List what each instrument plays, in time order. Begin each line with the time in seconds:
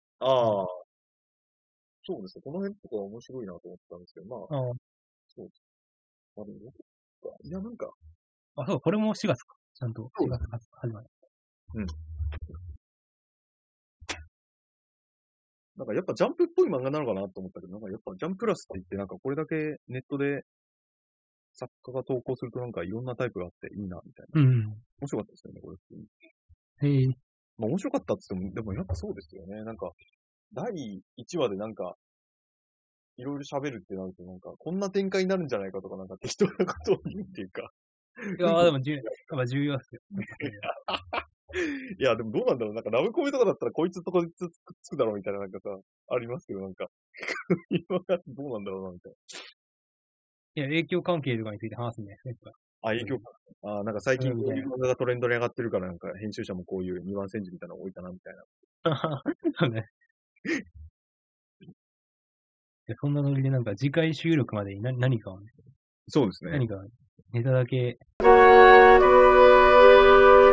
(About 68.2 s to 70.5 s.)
68.20 bassoon A#3, clarinet F#4, oboe C#5, flute F#5
68.98 bassoon B3, oboe B4, flute D5
69.78 clarinet G4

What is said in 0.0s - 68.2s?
ああ。そうですね。この辺とか面白いなと思ったんですけど、まあ、あまあでもどこか、いや、なんか、あ、そう、これも4月か。ちゃんと4月が始まる。なんかやっぱジャンプっぽい漫画なのかなと思ったけど、なんかやっぱジャンプラスって言ってなんかこれだけネットで作家が投稿するとなんかいろんなタイプがあっていいな、みたいな。うん。面白かったですよね、これ普通に。へえ、まあ面白かったって言っても、でもやっぱそうですよね。なんか、第1話でなんか、いろいろ喋るってなるとなんか、こんな展開になるんじゃないかとかなんか適当なことを言うっていうか。いやーでも重、 やっぱ重要っすよ。いや、でもどうなんだろう。なんかラブコメとかだったらこいつとこいつくっつくだろうみたいななんかさ、ありますけどなんか、今 がどうなんだろうなみたいいや、影響関係とかについて話すんじゃないですか。な。あ、影響か。あなんか最近うんこういう漫画がトレンドに上がってるからなんか編集者もこういう二番煎じみたいなの多いかなみたいな。そうね。そんなノリでなんか次回収録までに何何かをね、そうですね。何かネタだけ、